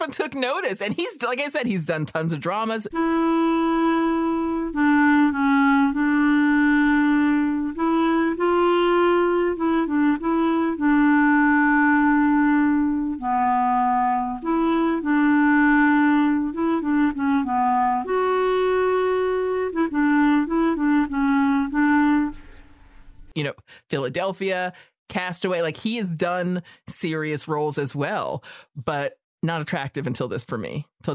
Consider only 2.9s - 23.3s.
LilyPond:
\new Staff \with { instrumentName = "clarinet" } { \time 4/4 \tempo 4 = 99 e'2. d'4 | cis'4 d'2. | e'4 f'2 e'8 d'8 | e'4 d'2.~ |
d'4 b2 e'4 | d'2~ d'8 e'8 d'8 cis'8 | b4 fis'2~ fis'8. e'16 | d'4 e'8 d'8 cis'4 d'4 | }